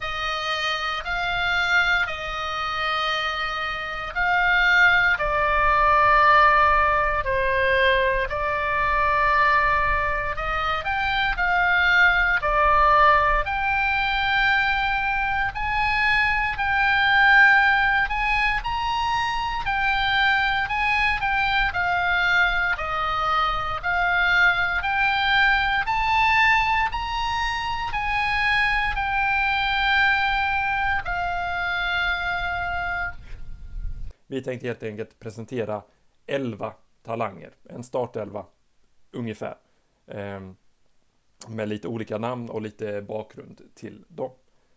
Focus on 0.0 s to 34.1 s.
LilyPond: \new Staff \with { instrumentName = "oboe" } { \time 4/4 \tempo 4 = 58 dis''4 f''4 dis''2 | f''4 d''2 c''4 | d''2 dis''8 g''8 f''4 | d''4 g''2 gis''4 |
g''4. gis''8 ais''4 g''4 | gis''8 g''8 f''4 dis''4 f''4 | g''4 a''4 ais''4 gis''4 | g''2 f''2 | }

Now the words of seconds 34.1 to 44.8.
vi tänkte helt enkelt presentera 11 talanger, en startelva ungefär. Ehm, med lite olika namn och lite bakgrund till dem.